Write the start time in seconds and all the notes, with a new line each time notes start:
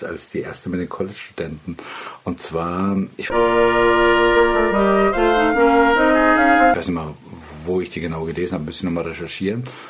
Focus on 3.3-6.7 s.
3.30 A#2 F4 A#4 D5
4.33 A#3
4.54 A3
4.70 G3 G4 D#5
5.11 A3 F4 C5 F5
5.35 D#4
5.53 A#3 C#4 A#4
5.94 C4 D#4 D#5
6.13 G#4
6.36 C#4 F5
6.58 C4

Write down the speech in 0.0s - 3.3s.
als die erste mit den College-Studenten. Und zwar, ich